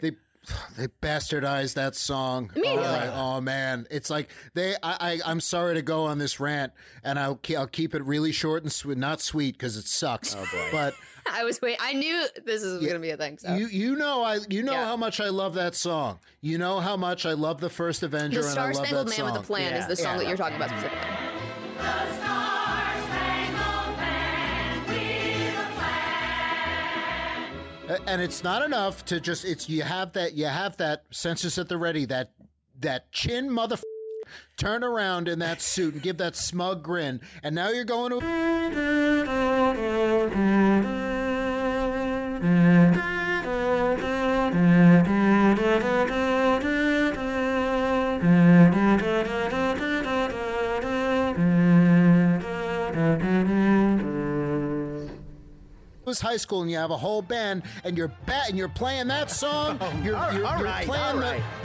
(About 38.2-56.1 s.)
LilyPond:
\new Staff \with { instrumentName = "cello" } { \time 4/4 \tempo 4 = 114 e'4 d'4 c'4 a4 | g4 c'2. | f4 f'4 b4 c'4 | f4 g4 a8 b8 c'4 |
d'4 c'2 f4 | g8 a8 ais8 c'8 d'8 c'8 ais4 | c'4 f2 ais4 | e8 fis8 g4 d2 | }